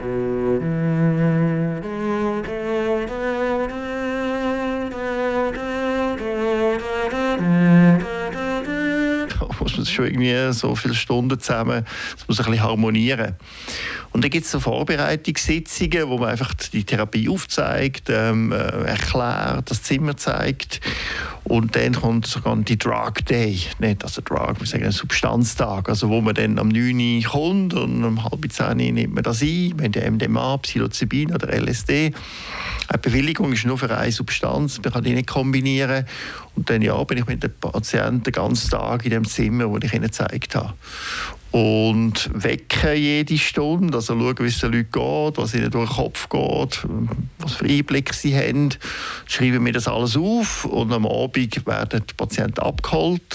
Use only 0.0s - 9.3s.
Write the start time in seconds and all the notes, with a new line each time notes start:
0.00 B2
0.60 E3
1.82 G#3
2.46 A3
3.08 B3
3.69 C4
4.91 B3
5.56 C4
6.19 A3
6.80 A#3
7.11 C4
7.38 F3
8.01 A#3
8.33 C4
8.65 D4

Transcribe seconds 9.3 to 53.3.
Da muss man schon irgendwie so viele Stunden zusammen, das muss ein bisschen harmonieren. Und dann gibt es so Vorbereitungssitzungen, wo man einfach die Therapie aufzeigt, ähm, äh, erklärt, das Zimmer zeigt. Und dann kommt sogar die Drug Day, nicht also Drug, wir sagen Substanztag, also wo man dann am 9 Uhr kommt und um halb 10 Uhr nimmt man das ein, wenn der MDMA, Psilocybin oder LSD. Eine Bewilligung ist nur für eine Substanz, man kann die nicht kombinieren und dann ja, bin ich mit den Patienten den ganzen Tag in dem Zimmer, wo ich ihnen gezeigt habe. Und wecken jede Stunde, also schauen, wie es den Leuten geht, was ihnen durch den Kopf geht, was für Einblicke sie haben. Schreiben mir das alles auf und am Abend werden die Patienten abgeholt.